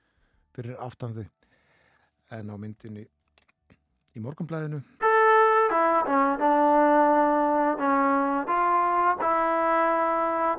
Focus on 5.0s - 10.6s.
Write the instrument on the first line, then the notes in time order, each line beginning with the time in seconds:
trombone
5.01 A4
5.70 E4
6.06 C#4
6.39 D4
7.78 C#4
8.47 F4
9.21 E4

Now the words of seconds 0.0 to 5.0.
fyrir aftan þau. En á myndinni í morgunblæðinu